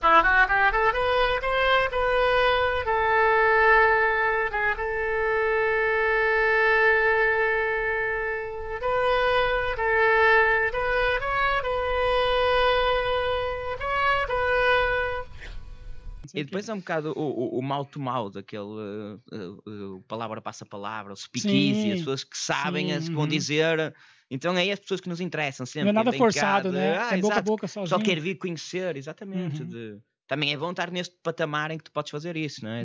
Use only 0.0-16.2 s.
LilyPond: \new Staff \with { instrumentName = "oboe" } { \time 4/4 \tempo 4 = 126 e'8 fis'8 g'8 a'8 b'4 c''4 | b'2 a'2~ | a'4. gis'8 a'2~ | a'1~ |
a'2~ a'8 b'4.~ | b'8 a'2 b'4 cis''8~ | cis''8 b'2.~ b'8~ | b'4 cis''4 b'2 | }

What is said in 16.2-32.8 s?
e depois é um bocado o, o, o mal to mal, daquele uh, uh, uh, palavra passa palavra, o speakeasy, as pessoas que sabem sim, as que vão uhum. dizer. Então é aí as pessoas que nos interessam sempre. Não é nada forçado, né? Ah, é boca a boca sozinho. Só quer vir conhecer, exatamente. Uhum. De, também é bom estar neste patamar em que tu podes fazer isso, não é?